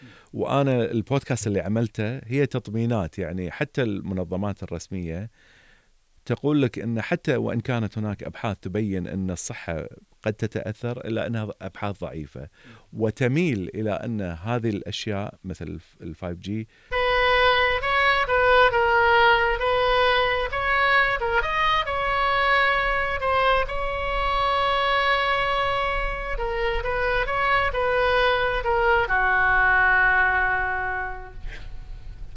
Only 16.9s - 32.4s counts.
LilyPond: \new Staff \with { instrumentName = "oboe" } { \time 4/4 \tempo 4 = 133 b'2 cis''4 b'4 | ais'2 b'2 | cis''4. ais'8 dis''4 cis''4~ | cis''2 c''4 cis''4~ |
cis''1~ | cis''4 ais'4 b'4 cis''4 | b'2 ais'4 fis'4~ | fis'1 | }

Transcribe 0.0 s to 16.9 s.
وأنا البودكاست اللي عملته هي تطمينات يعني حتى المنظمات الرسمية تقول لك إن حتى وإن كانت هناك أبحاث تبين إن الصحة قد تتأثر إلا إنها أبحاث ضعيفة. وتميل إلى إن هذه الأشياء مثل ال 5 جي